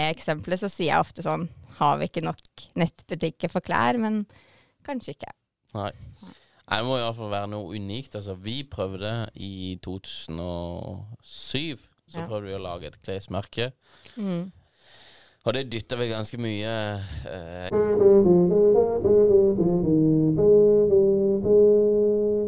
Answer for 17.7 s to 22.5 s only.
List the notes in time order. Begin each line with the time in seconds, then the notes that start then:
17.71 G#3
17.98 G3
18.24 F3
18.49 G#3
18.74 A#3
19.03 G#3
19.29 G3
19.58 F3
19.82 D#3
20.36 G#3
20.88 G3
21.43 G#3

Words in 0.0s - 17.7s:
eksempelet, så sier jeg ofte sånn Har vi ikke nok nettbutikker for klær? Men kanskje ikke. Nei, Det må i hvert fall være noe unikt. Altså, vi prøvde i 2007 Så Ja. prøvde vi å lage et klesmerke. Mm. Og det dytta vi ganske mye, uh,